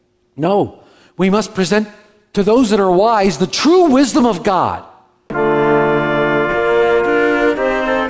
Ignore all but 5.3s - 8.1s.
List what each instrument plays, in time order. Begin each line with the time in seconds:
5.30 cello D3, trombone A3, trumpet F4, clarinet D5
6.50 trombone A#3, cello A#3
7.03 cello D4, clarinet A#4
7.55 cello C4, trombone D#4, trumpet G4, clarinet C5
7.86 trumpet A4